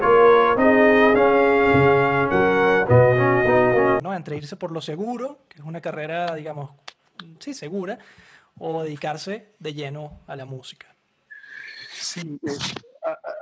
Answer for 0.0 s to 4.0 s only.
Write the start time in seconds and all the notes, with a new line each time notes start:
0.00 A#3 F4 A#4 C#5
0.56 C4 D#4 G#4 D#5
1.13 C#4 F5
1.73 C#3
2.29 F#3 A#4 F#5
2.87 B2 B3 F#4 D#5
3.16 C#4
3.45 B3 D#4
3.72 A#3 C#4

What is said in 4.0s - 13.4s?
¿no? Entre irse por lo seguro, que es una carrera, digamos, sí, segura, o dedicarse de lleno a la música. Sí, eh,